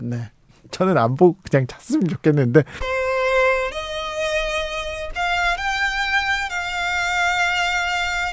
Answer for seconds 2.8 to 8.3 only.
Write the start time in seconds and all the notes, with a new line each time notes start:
2.81 C5
3.71 D#5
5.15 F5
5.57 G5
6.49 F5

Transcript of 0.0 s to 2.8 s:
네. 저는 안 보고 그냥 잤으면 좋겠는데